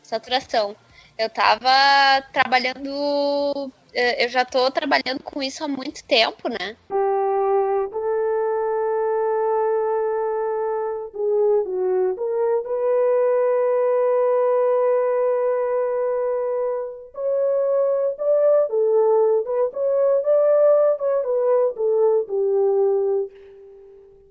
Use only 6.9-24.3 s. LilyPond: \new Staff \with { instrumentName = "horn" } { \time 4/4 \tempo 4 = 117 g'2 a'2~ | a'1~ | a'16 gis'4 fis'4 ais'4 b'8.~ | b'1~ |
b'1 | cis''2 d''4 a'4~ | a'8 b'8 cis''4 d''4. cis''8 | b'4 a'4 g'2 | }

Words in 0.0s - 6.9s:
Saturação. Eu tava trabalhando. Eu já tô trabalhando com isso há muito tempo, né?